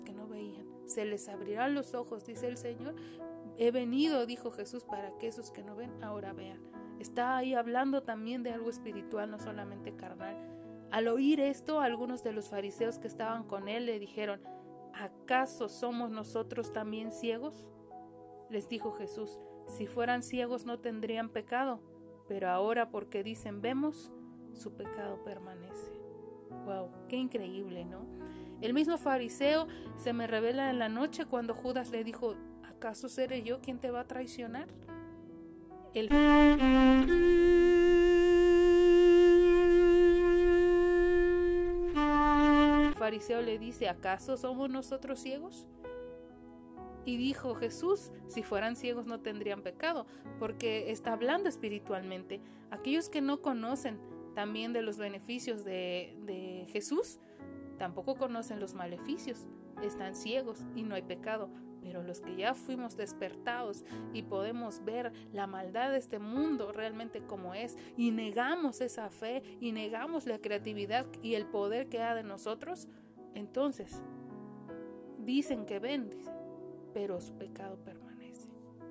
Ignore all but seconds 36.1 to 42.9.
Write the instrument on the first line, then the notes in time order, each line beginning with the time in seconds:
viola
36.10 D4
36.58 C4
37.07 F4
41.94 D4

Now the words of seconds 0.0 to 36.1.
que no veían, se les abrirán los ojos, dice el Señor, He venido, dijo Jesús, para que esos que no ven ahora vean. Está ahí hablando también de algo espiritual, no solamente carnal. Al oír esto, algunos de los fariseos que estaban con él le dijeron, ¿acaso somos nosotros también ciegos? Les dijo Jesús, si fueran ciegos no tendrían pecado, pero ahora porque dicen vemos, su pecado permanece. Wow, qué increíble, ¿no? El mismo fariseo se me revela en la noche cuando Judas le dijo, ¿acaso seré yo quien te va a traicionar? El